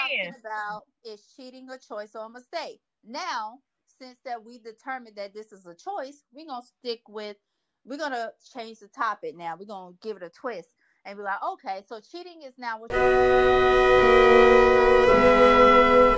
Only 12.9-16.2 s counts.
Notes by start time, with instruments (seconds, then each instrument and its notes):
12.90 double bass B3, horn F#4, viola B4, oboe D#5
14.00 double bass A#3
15.07 double bass G#3, horn B3, oboe E5